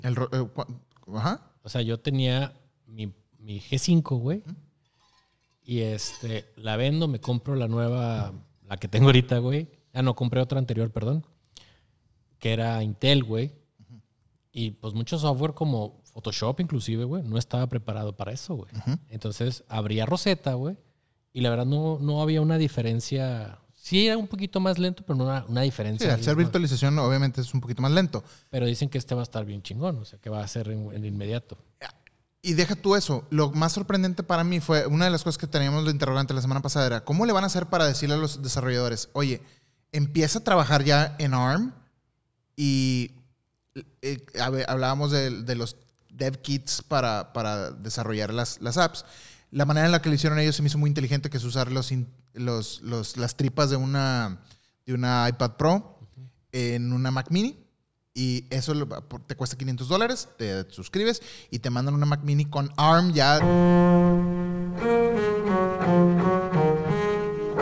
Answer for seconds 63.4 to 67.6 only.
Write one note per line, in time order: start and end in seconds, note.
63.40 64.79 F3
64.80 65.15 A#3
65.15 65.48 G#3
65.48 65.83 F#3
65.85 66.20 F3
66.22 66.54 F#3
66.54 66.88 D#3
66.88 67.58 G#3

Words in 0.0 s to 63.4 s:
El, eh, ajá. O sea, yo tenía mi, G5, güey. Y este, la vendo, me compro la nueva, la que tengo ahorita, güey. Ah, no, compré otra anterior, perdón. Que era Intel, güey. Y pues mucho software como Photoshop inclusive, güey, no estaba preparado para eso, güey. Entonces abría Rosetta, güey, y la verdad no, no había una diferencia. Sí, era un poquito más lento, pero no una, una diferencia. Sí, al ser virtualización obviamente es un poquito más lento. Pero dicen que este va a estar bien chingón, o sea, que va a ser en, inmediato. Y deja tú eso. Lo más sorprendente para mí fue una de las cosas que teníamos de interrogante la semana pasada era cómo le van a hacer para decirle a los desarrolladores, oye, empieza a trabajar ya en ARM y eh, hablábamos de, los dev kits para, para desarrollar las, las, apps. La manera en la que lo hicieron ellos se me hizo muy inteligente, que es usar los, los las tripas de una, de una iPad Pro en una Mac Mini. Y eso te cuesta 500 dólares, te suscribes y te mandan una Mac Mini con ARM ya